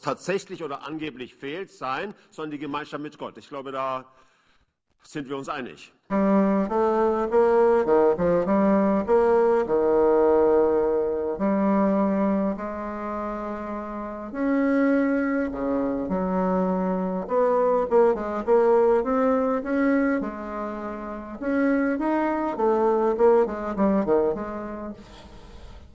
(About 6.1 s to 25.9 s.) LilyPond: \new Staff \with { instrumentName = "bassoon" } { \time 4/4 \tempo 4 = 102 g4 a4 ais4 dis8 f8 | g4 ais4 dis2~ | dis4 g2 gis4~ | gis2 cis'2 |
cis4 fis2 b4 | ais8 gis8 ais4 c'4 cis'4 | gis2 cis'4 dis'4 | a4 ais8 gis8 g8 dis8 gis4 | }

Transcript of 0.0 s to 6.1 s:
tatsächlich oder angeblich fehlt sein, sondern die Gemeinschaft mit Gott. Ich glaube, da sind wir uns einig.